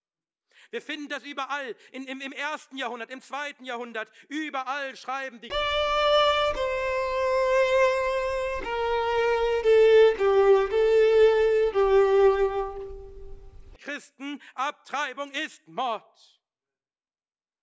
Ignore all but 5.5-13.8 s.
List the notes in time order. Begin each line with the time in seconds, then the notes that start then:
5.50 D5
6.55 C5
8.64 A#4
9.62 A4
10.18 G4
10.70 A4
11.73 G4